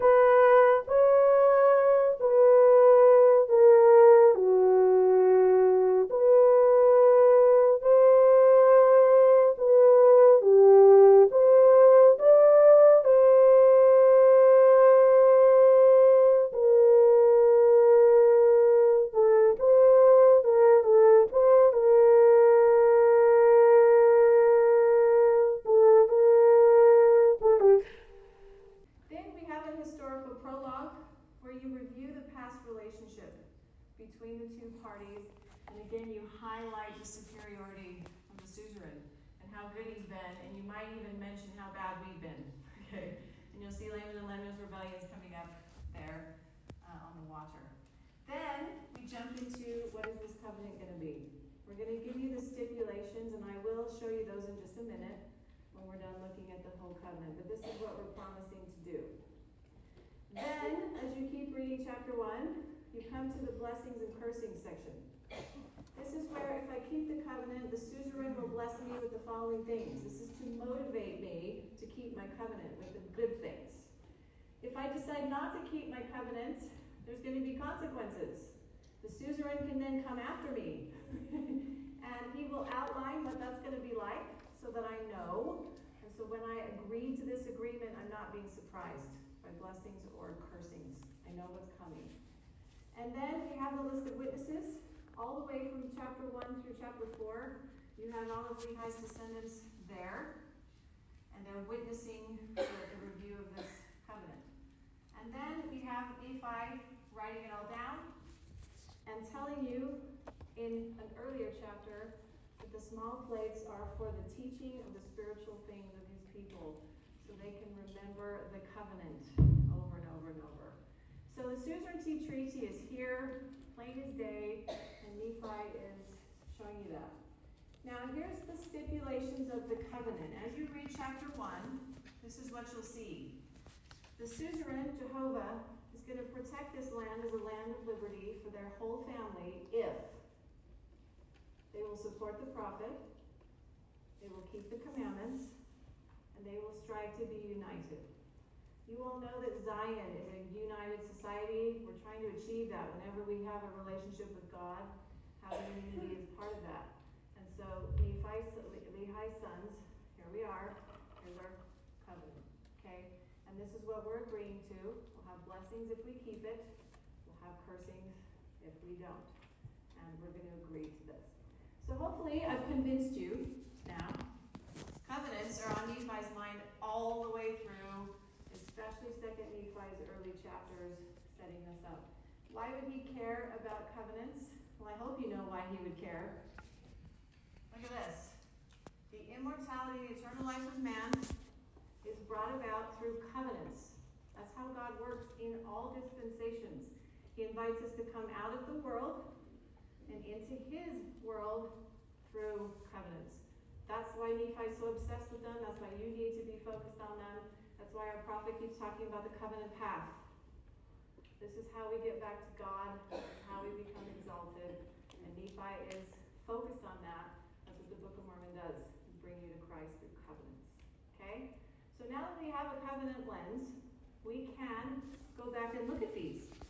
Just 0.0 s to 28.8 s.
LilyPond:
\new Staff \with { instrumentName = "horn" } { \time 4/4 \tempo 4 = 69 b'4 cis''4. b'4. | ais'4 fis'2 b'4~ | b'4 c''2 b'4 | g'4 c''4 d''4 c''4~ |
c''2. ais'4~ | ais'2 a'8 c''4 ais'8 | a'8 c''8 ais'2.~ | ais'4. a'8 ais'4. a'16 g'16 | }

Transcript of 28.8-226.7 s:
Then we have a historical prologue where you review the past relationship between the two parties. And again, you highlight the superiority of the suzerain and how good he's been. And you might even mention how bad we've been. Okay? And you'll see Laman and Lemuel's rebellions coming up there uh, on the water. Then we jump into what is this covenant going to be? We're going to give you the stipulations, and I will show you those in just a minute when we're done looking at the whole covenant. But this is what we're promising to do. Then, as you keep reading chapter 1, you come to the blessings and cursing section. This is where, if I keep the covenant, the suzerain will bless me with the following things. This is to motivate me to keep my covenant with the good things. If I decide not to keep my covenant, there's going to be consequences. The suzerain can then come after me And he will outline what that's going to be like so that I know. And so when I agree to this agreement, I'm not being surprised by blessings or cursings. I know what's coming. And then we have the list of witnesses, all the way from chapter 1 through chapter 4. You have all of Lehi's descendants there, and they're witnessing the, the review of this covenant. And then we have Nephi writing it all down and telling you in an earlier chapter that the small plates are for the teaching of the spiritual things of his people so they can remember the covenant over and over and over. So the suzerainty treaty is here, plain as day, and Nephi is showing you that. Now, here's the stipulations of the covenant. As you read chapter 1, this is what you'll see. The suzerain, Jehovah, is going to protect this land as a land of liberty for their whole family if they will support the prophet, they will keep the commandments, and they will strive to be united. You all know that Zion is a united society. We're trying to achieve that whenever we have a relationship with God. Having unity is part of that. And so Lehi's sons, here we are. Here's our covenant. Okay? And this is what we're agreeing to. We'll have blessings if we keep it. We'll have cursings if we don't. And we're going to agree to this. So hopefully I've convinced you now. Covenants are on Nephi's mind all the way through especially Second Nephi's early chapters setting this up. Why would he care about covenants? Well, I hope you know why he would care. Look at this. The immortality, the eternal life of man is brought about through covenants. That's how God works in all dispensations. He invites us to come out of the world and into his world through covenants. That's why Nephi's so obsessed with them. That's why you need to be focused on them. That's why our prophet keeps talking about the covenant path. This is how we get back to God. How we become exalted. And Nephi is focused on that. That's what the Book of Mormon does. Bring you to Christ through covenants. Okay? So now that we have a covenant lens, we can go back and look at these